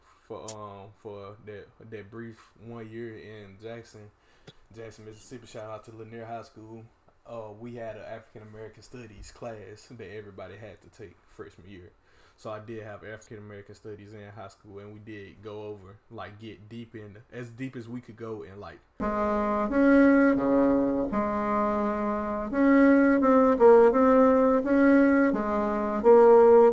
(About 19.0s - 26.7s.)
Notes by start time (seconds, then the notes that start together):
19.00 G#3
19.69 C#4
20.35 C#3
21.11 G#3
22.50 C#4
23.21 C4
23.58 A#3
23.91 C4
24.64 C#4
25.32 G#3
26.02 A#3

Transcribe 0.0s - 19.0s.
for um for that that brief one year in Jackson, Jackson, Mississippi. Shout out to Lanier High School. Uh, we had an African American Studies class that everybody had to take freshman year. So I did have African American Studies in high school, and we did go over like get deep in as deep as we could go in like